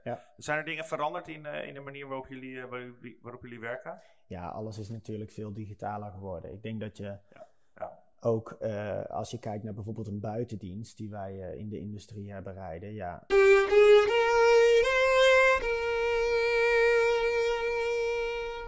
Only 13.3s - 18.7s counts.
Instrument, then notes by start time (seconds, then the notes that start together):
violin
13.30 G4
13.69 G#4
14.08 A#4
14.83 C5
15.61 A#4